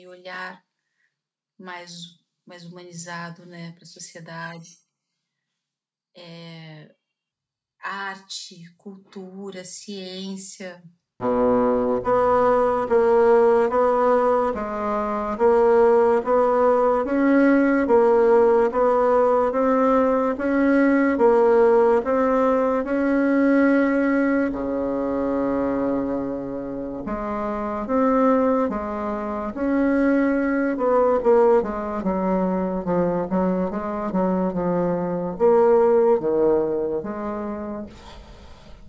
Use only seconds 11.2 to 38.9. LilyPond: \new Staff \with { instrumentName = "bassoon" } { \time 4/4 \tempo 4 = 72 b,4 b4 ais4 b4 | gis4 ais4 b4 cis'4 | ais4 b4 c'4 cis'4 | ais4 c'4 cis'2 |
cis2. gis4 | c'4 gis4 cis'4. b8 | ais8 gis8 fis4 f8 fis8 gis8 fis8 | f4 ais4 dis4 gis4 | }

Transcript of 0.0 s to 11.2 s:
E olhar mais mais humanizado, né? Para a sociedade. É, arte, cultura, ciência,